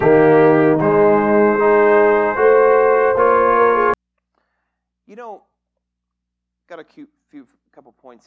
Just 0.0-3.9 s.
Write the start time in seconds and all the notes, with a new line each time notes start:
0.00 D#3 A#3 D#4 G4
0.80 G#3 C5
1.59 D#4 G#4
2.35 A3 F#4 C5
3.14 A#3 F4 C#5
3.56 A#4
3.74 G#4